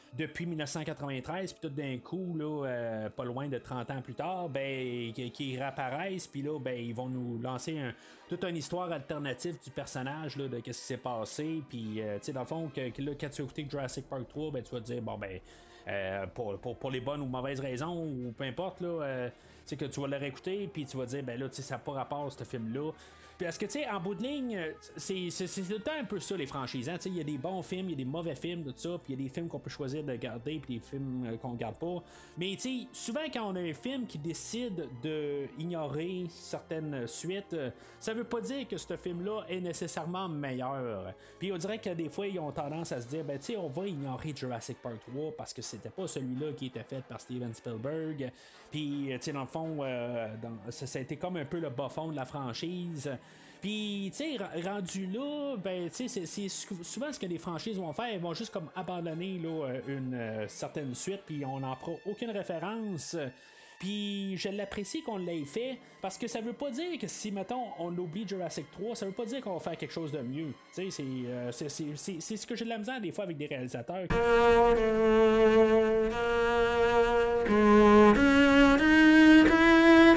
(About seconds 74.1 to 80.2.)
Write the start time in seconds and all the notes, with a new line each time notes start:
74.10 A#3
74.76 A3
76.10 A#3
77.48 G#3
78.15 C#4
78.79 D#4
79.48 E4